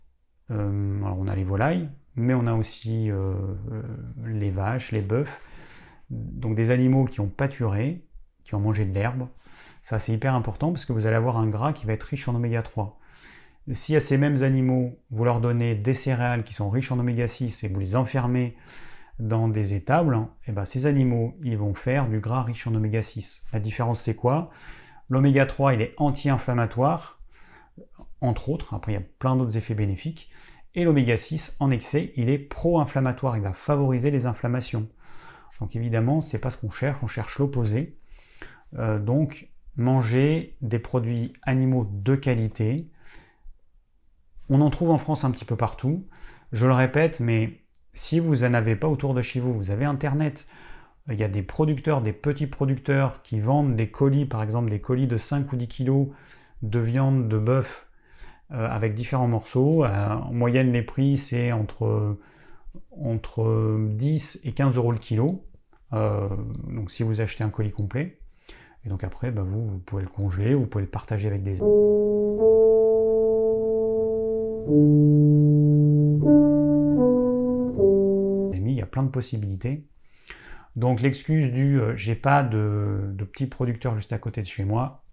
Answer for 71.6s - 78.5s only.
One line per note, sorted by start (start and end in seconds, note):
71.60 72.37 G#3
72.37 74.66 A3
74.66 76.20 D3
76.24 76.96 D4
76.96 77.73 B3
77.77 78.52 G3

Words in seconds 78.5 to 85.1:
amis, il y a plein de possibilités. Donc l'excuse du j'ai pas de, de petits producteurs juste à côté de chez moi,